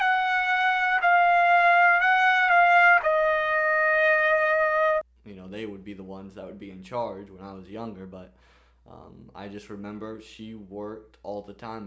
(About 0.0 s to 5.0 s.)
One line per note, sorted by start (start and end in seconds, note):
0.00 1.00 F#5
1.01 2.00 F5
2.00 2.49 F#5
2.49 2.99 F5
3.02 5.01 D#5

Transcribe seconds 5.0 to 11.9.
you know, they would be the ones that would be in charge when I was younger. But um, I just remember she worked all the time.